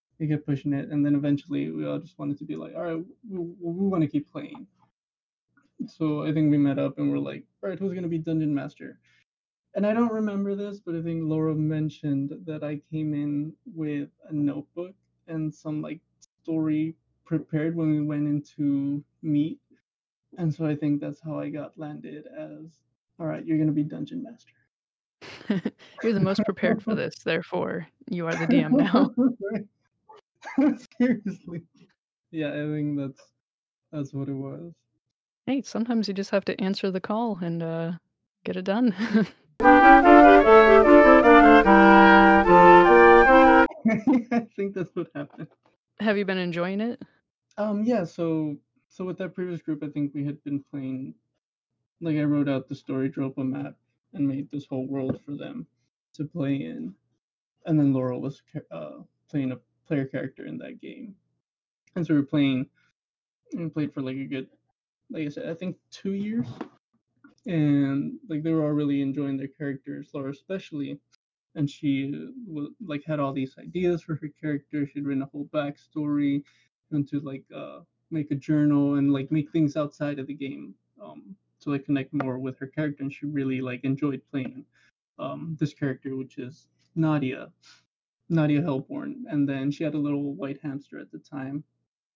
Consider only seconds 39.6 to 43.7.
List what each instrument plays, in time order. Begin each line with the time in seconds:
39.60 bassoon B3, clarinet D4, oboe G4, flute G5
39.80 bassoon C#4, clarinet E4
40.01 bassoon D4, clarinet F4, oboe A4, flute F5
40.22 clarinet G4, oboe B4
40.39 clarinet A4, oboe C#5, flute E5
40.45 bassoon A3
40.66 clarinet G4
40.82 bassoon D4, clarinet F4, oboe A4, flute D5
41.02 bassoon C4, clarinet E4
41.22 bassoon A#3, clarinet D4, oboe D5, flute F5
41.40 bassoon A3, oboe C5
41.63 bassoon G3, clarinet E4, oboe A#4, flute G5
42.43 bassoon F3, clarinet F4, oboe A4, flute A5
42.84 bassoon A#3, oboe D5, flute G5
43.25 bassoon C4, clarinet E4, oboe C5
43.45 oboe A#4